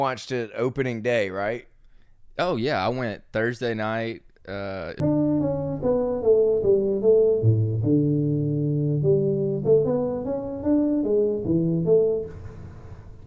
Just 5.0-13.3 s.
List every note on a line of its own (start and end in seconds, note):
5.00 5.40 D4
5.40 5.80 C#4
5.82 6.22 B3
6.22 6.62 A3
6.62 7.01 G3
7.01 7.41 A3
7.42 7.82 A2
7.83 9.02 D3
9.02 9.62 G3
9.64 9.84 A3
9.84 10.24 B3
10.24 10.63 C#4
10.63 11.03 D4
11.03 11.43 G#3
11.44 11.85 E3
11.85 12.25 A3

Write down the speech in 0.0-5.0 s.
watched it opening day, right? Oh yeah, I went Thursday night, uh,